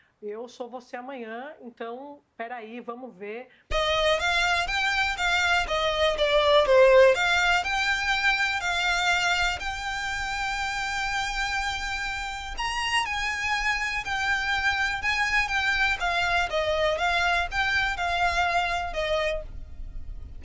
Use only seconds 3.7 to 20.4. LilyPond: \new Staff \with { instrumentName = "violin" } { \time 4/4 \tempo 4 = 122 dis''4 f''4 g''4 f''4 | dis''4 d''4 c''4 f''4 | g''2 f''2 | g''1~ |
g''2 ais''4 gis''4~ | gis''4 g''2 gis''4 | g''4 f''4 dis''4 f''4 | g''4 f''2 dis''4 | }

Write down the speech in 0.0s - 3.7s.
Eu sou você amanhã, então, peraí, vamos ver